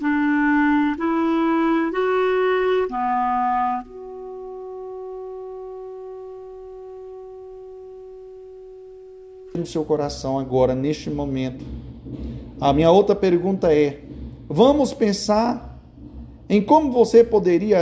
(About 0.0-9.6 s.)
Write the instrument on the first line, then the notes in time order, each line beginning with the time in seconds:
clarinet
0.00 D4
0.97 E4
1.92 F#4
2.88 B3
3.81 F#4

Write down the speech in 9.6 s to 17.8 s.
no seu coração agora, neste momento. A minha outra pergunta é: vamos pensar em como você poderia